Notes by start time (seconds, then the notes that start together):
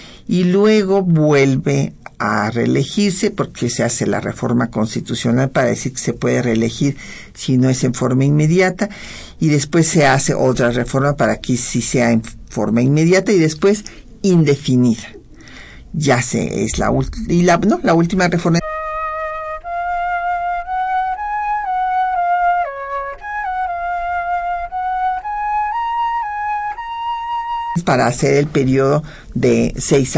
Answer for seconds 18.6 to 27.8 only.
18.60 D#5
19.63 F5
20.64 F#5
21.15 G#5
21.65 F#5
22.15 F5
22.64 C#5
23.21 G#5
23.44 F#5
23.67 F5
24.69 F#5
25.22 G#5
25.72 A#5
26.22 G#5
26.76 A#5